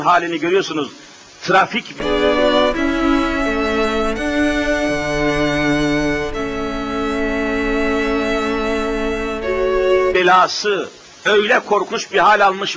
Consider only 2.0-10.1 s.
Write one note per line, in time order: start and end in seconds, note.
2.00 2.74 B3
2.00 2.72 D4
2.00 2.38 G#4
2.00 2.73 D5
2.38 2.73 F#4
2.73 3.45 C#4
2.73 4.18 C#4
2.73 3.44 E4
2.73 4.15 E5
3.44 4.16 A3
3.44 10.13 A4
4.15 4.88 D4
4.15 6.35 D4
4.15 6.32 F#5
4.88 6.33 D3
6.33 10.12 A3
6.33 9.42 C#4
6.33 9.41 E5
9.41 10.14 F#4
9.41 10.14 C#5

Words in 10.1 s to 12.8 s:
belası öyle korkunç bir hal almış